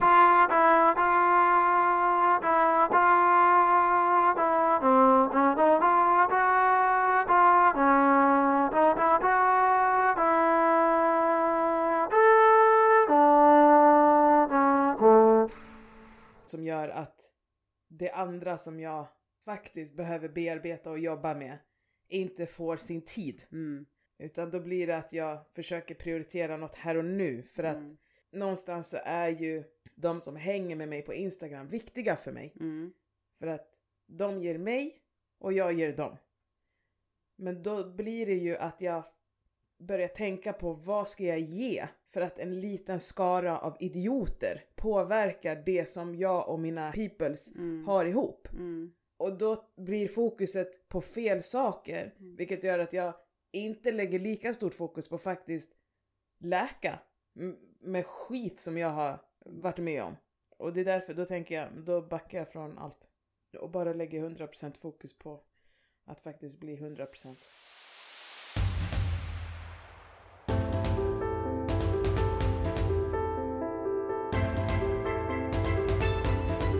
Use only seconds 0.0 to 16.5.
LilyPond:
\new Staff \with { instrumentName = "trombone" } { \time 4/4 \tempo 4 = 124 f'4 e'4 f'2~ | f'4 e'4 f'2~ | f'4 e'4 c'4 cis'8 dis'8 | f'4 fis'2 f'4 |
cis'2 dis'8 e'8 fis'4~ | fis'4 e'2.~ | e'4 a'2 d'4~ | d'2 cis'4 a4 | }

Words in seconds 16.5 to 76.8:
som gör att det andra som jag faktiskt behöver bearbeta och jobba med inte får sin tid. Mm. Utan då blir det att jag försöker prioritera något här och nu för att Mm. någonstans så är ju de som hänger med mig på Instagram viktiga för mig. Mm. För att de ger mig och jag ger dem. Men då blir det ju att jag börjar tänka på vad ska jag ge för att en liten skara av idioter påverkar det som jag och mina peoples Mm. har ihop. Mm. Och då blir fokuset på fel saker, vilket gör att jag inte lägger lika stort fokus på faktiskt läka med skit som jag har varit med om. Och det är därför, då tänker jag, då backar jag från allt. Och bara lägger 100% fokus på att faktiskt bli 100%.